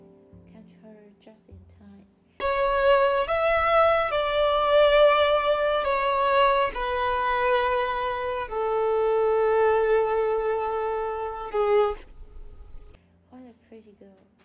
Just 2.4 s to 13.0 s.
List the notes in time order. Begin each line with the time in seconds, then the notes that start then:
2.40 C#5
3.27 E5
4.11 D5
5.84 C#5
6.74 B4
8.48 A4
11.51 G#4